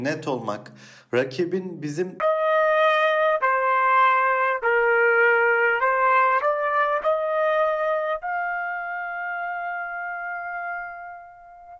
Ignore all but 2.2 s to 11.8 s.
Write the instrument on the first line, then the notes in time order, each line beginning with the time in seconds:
trumpet
2.20 D#5
3.41 C5
4.62 A#4
5.80 C5
6.41 D5
7.03 D#5
8.21 F5